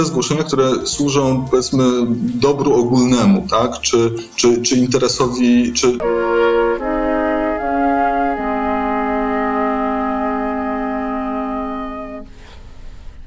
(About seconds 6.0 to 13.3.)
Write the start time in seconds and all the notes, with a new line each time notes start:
6.00 A#3 F4 A#4 C#5
6.77 C4 D#4 G#4 D#5
7.57 C#4 F5
8.34 G#3 C4 D#5